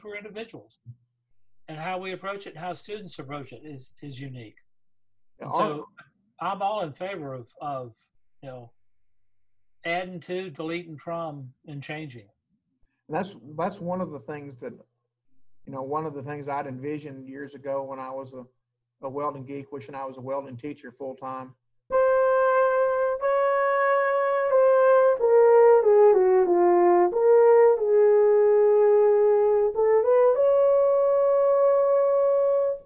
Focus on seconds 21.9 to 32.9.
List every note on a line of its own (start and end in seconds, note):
21.90 23.20 C5
23.20 24.50 C#5
24.50 25.15 C5
25.19 25.82 A#4
25.82 26.13 G#4
26.13 26.45 F#4
26.45 27.11 F4
27.12 27.77 A#4
27.77 29.73 G#4
29.74 30.03 A4
30.03 30.35 B4
30.35 32.79 C#5